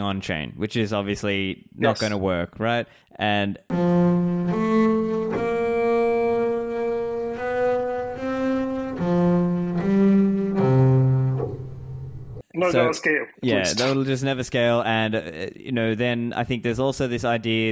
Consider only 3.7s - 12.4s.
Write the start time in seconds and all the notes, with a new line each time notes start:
3.70 F3
4.51 A3
5.35 A#3
7.37 B3
8.16 C4
8.98 F3
9.81 G3
10.58 C3